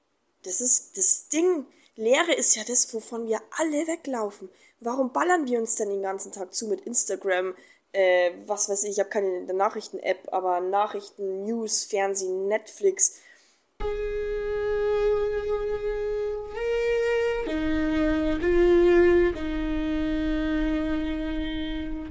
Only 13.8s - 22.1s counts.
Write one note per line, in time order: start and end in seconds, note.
13.80 16.55 G#4
16.55 17.47 A#4
17.47 18.39 D#4
18.41 19.33 F4
19.34 22.11 D#4